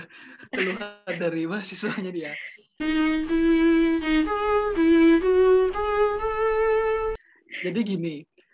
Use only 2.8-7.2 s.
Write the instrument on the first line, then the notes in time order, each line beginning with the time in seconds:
viola
2.80 D#4
3.29 E4
4.01 D#4
4.26 G#4
4.76 E4
5.21 F#4
5.73 G#4
6.19 A4